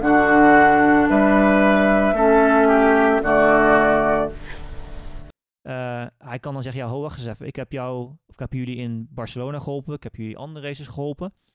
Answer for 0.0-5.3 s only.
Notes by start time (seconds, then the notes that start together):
0.00 D3 D4 F#4 F#5
1.09 G3 B4 E5
2.12 A3 C#4 A4
2.67 G4
3.22 D3 A3 F#4 D5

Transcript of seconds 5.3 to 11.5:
Eh, hij kan dan zeggen, ja, ho, wacht eens even. Ik heb jou, of ik heb jullie in Barcelona geholpen. Ik heb jullie andere races geholpen.